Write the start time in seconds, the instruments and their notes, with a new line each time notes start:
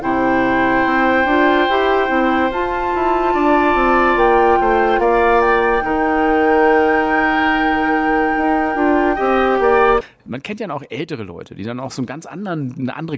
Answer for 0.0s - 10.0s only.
0.00 bassoon C3, clarinet E4, oboe C5, flute G5
0.84 bassoon C4
1.24 bassoon D4, clarinet F4
1.69 bassoon E4, clarinet G4
2.07 bassoon C4, clarinet E4
2.50 bassoon F4, clarinet F4, flute A5
2.94 bassoon E4
3.33 bassoon D4, oboe D5
3.74 bassoon C4
4.15 bassoon A#3, flute G5
4.60 bassoon A3, oboe C5
4.98 bassoon A#3, oboe D5, flute F5
5.41 flute G5
5.81 bassoon D#3, clarinet D#4, oboe A#4
8.37 bassoon D#4
8.74 bassoon D4, clarinet F4
9.15 bassoon C4, clarinet G4, oboe D#5
9.59 bassoon A#3, oboe D5